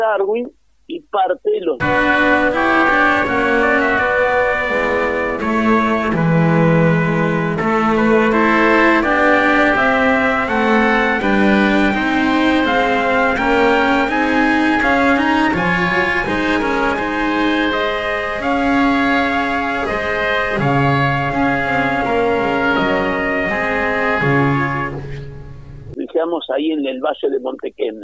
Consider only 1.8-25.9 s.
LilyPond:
<<
  \new Staff \with { instrumentName = "trumpet" } { \time 4/4 \tempo 4 = 83 b'4 cis''4. d''16 e''16 d''4~ | d''4 cis''4 b'2 | a'8 b'8 c''4 d''4 e''4 | fis''4 g''2 f''4 |
g''4 gis''4 f''8 ais''8 gis''4~ | gis''2 dis''4 f''4~ | f''4 dis''4 f''2~ | f''4 dis''2 cis''4 | }
  \new Staff \with { instrumentName = "oboe" } { \time 4/4 fis'4 g'4 fis'2 | e'1~ | e'4 a'4 g'2 | a'4 b'4 c''2 |
ais'4 gis'2 cis''4 | c''8 ais'8 c''2 cis''4~ | cis''4 c''4 cis''4 gis'4 | ais'2 gis'2 | }
  \new Staff \with { instrumentName = "cello" } { \time 4/4 d'4 e'8 d'8 cis'4 b4~ | b4 a4 gis2 | a4 e'4 d'4 c'4~ | c'4 d'4 dis'4 c'4 |
cis'4 dis'4 cis'8 dis'8 f'4 | dis'8 cis'8 dis'4 gis'2~ | gis'2. cis'4~ | cis'2 c'4 f'4 | }
  \new Staff \with { instrumentName = "double bass" } { \time 4/4 b2 ais4 b4 | gis4 a4 e2 | a2 b4 c'4 | a4 g4 c'4 gis4 |
ais4 c'4 cis'4 f8 fis8 | gis2. cis'4~ | cis'4 gis4 cis4 cis'8 c'8 | ais8 gis8 fis4 gis4 cis4 | }
>>